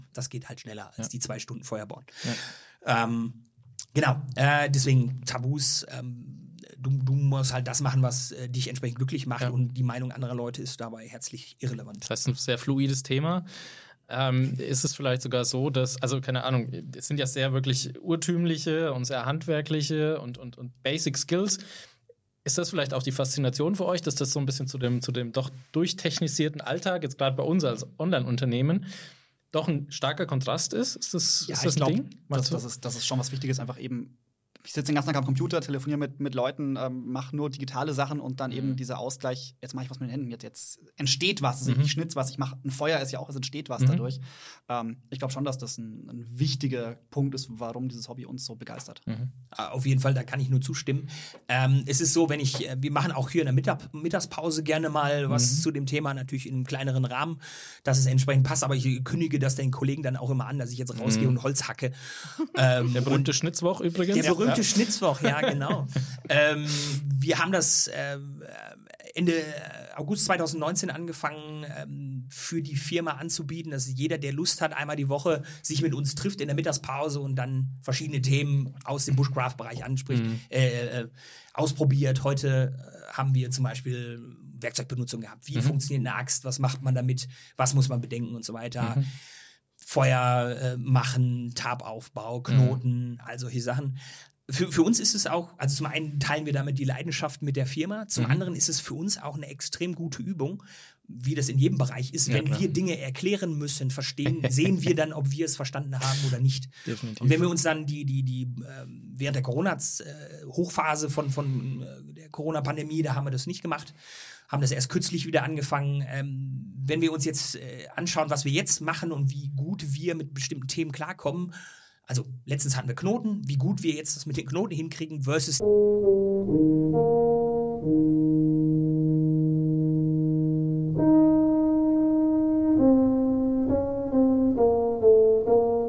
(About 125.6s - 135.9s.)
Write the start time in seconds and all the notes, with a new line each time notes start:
125.60 G#3
126.02 G3
126.49 D#3
126.92 A#3
127.81 D#3
130.98 D#4
132.78 C4
133.68 C#4
134.11 C4
134.56 A#3
135.00 A3
135.46 A#3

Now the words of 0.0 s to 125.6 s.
das geht halt schneller als die zwei Stunden Feuer bohren. Ähm, genau, äh, deswegen Tabus, ähm, du, du musst halt das machen, was äh, dich entsprechend glücklich macht Ja. und die Meinung anderer Leute ist dabei herzlich irrelevant. Das heißt, ein sehr fluides Thema. Ähm, ist es vielleicht sogar so, dass, also keine Ahnung, es sind ja sehr wirklich urtümliche und sehr handwerkliche und, und, und Basic Skills. Ist das vielleicht auch die Faszination für euch, dass das so ein bisschen zu dem, zu dem doch durchtechnisierten Alltag, jetzt gerade bei uns als Online-Unternehmen, doch ein starker Kontrast ist? Ist das, ist das ein glaub, Ding? Das, das, ist, das ist schon was Wichtiges, einfach eben. Ich sitze den ganzen Tag am Computer, telefoniere mit, mit Leuten, ähm, mache nur digitale Sachen und dann Mhm. eben dieser Ausgleich, jetzt mache ich was mit den Händen, jetzt, jetzt entsteht was, Mhm. ich schnitz was, ich mache ein Feuer ist ja auch, es entsteht was dadurch. Ähm, ich glaube schon, dass das ein, ein wichtiger Punkt ist, warum dieses Hobby uns so begeistert. Mhm. Äh, Auf jeden Fall, da kann ich nur zustimmen. Ähm, es ist so, wenn ich, äh, wir machen auch hier in der Mittag Mittagspause gerne mal was zu dem Thema, natürlich in einem kleineren Rahmen, dass es entsprechend passt, aber ich kündige das den Kollegen dann auch immer an, dass ich jetzt rausgehe und Holz hacke. Ähm, Der berühmte Schnitzwoch übrigens. Der berühmte Ja. Schnitzwoch, ja, genau. ähm, wir haben das äh, Ende August 2019 angefangen, ähm, für die Firma anzubieten, dass jeder, der Lust hat, einmal die Woche sich mit uns trifft in der Mittagspause und dann verschiedene Themen aus dem Bushcraft-Bereich anspricht, äh, äh, ausprobiert. Heute äh, haben wir zum Beispiel Werkzeugbenutzung gehabt. Wie funktioniert eine Axt? Was macht man damit? Was muss man bedenken und so weiter? Feuer äh, machen, Tabaufbau, Knoten, all solche Sachen. Für, für uns ist es auch, also zum einen teilen wir damit die Leidenschaft mit der Firma, zum Mhm. anderen ist es für uns auch eine extrem gute Übung, wie das in jedem Bereich ist. Ja, Wenn klar. wir Dinge erklären müssen, verstehen, sehen wir dann, ob wir es verstanden haben oder nicht. Definitiv. Und wenn wir uns dann die, die, die ähm, während der Corona-Hochphase von, von äh, der Corona-Pandemie, da haben wir das nicht gemacht, haben das erst kürzlich wieder angefangen. Ähm, wenn wir uns jetzt äh, anschauen, was wir jetzt machen und wie gut wir mit bestimmten Themen klarkommen, also letztens hatten wir Knoten, wie gut wir jetzt das mit den Knoten hinkriegen versus